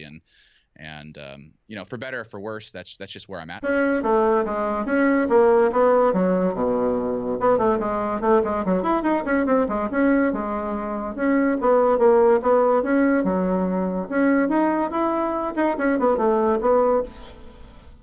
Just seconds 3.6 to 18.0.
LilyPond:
\new Staff \with { instrumentName = "bassoon" } { \time 4/4 \tempo 4 = 143 cis'4 a4 gis4 cis'4 | ais4 b4 fis4 b,4~ | b,4 b8 a8 gis4 a8 gis8 | fis8 e'8 dis'8 cis'8 c'8 gis8 cis'4 |
gis2 cis'4 b4 | ais4 b4 cis'4 fis4~ | fis4 cis'4 dis'4 e'4~ | e'8 dis'8 cis'8 b8 a4 b4 | }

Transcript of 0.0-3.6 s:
And, and, um, you know, for better or for worse, that's, that's just where I'm at